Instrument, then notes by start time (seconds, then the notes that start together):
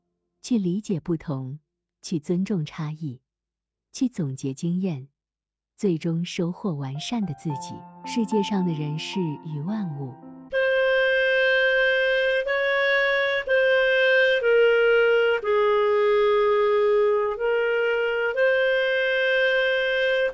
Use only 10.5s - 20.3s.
clarinet
10.52 C5
12.45 C#5
13.46 C5
14.41 A#4
15.42 G#4
17.36 A#4
18.34 C5